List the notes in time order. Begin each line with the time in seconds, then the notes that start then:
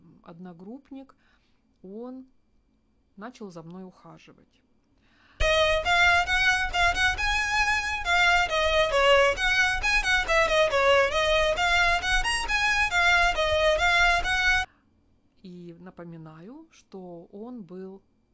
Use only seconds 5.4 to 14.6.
5.40 D#5
5.84 F5
6.25 F#5
6.73 F5
6.94 F#5
7.17 G#5
8.04 F5
8.48 D#5
8.91 C#5
9.36 F#5
9.82 G#5
10.03 F#5
10.27 E5
10.48 D#5
10.70 C#5
11.10 D#5
11.56 F5
12.02 F#5
12.23 A#5
12.48 G#5
12.90 F5
13.35 D#5
13.77 F5
14.24 F#5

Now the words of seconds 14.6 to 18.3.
И напоминаю, что он был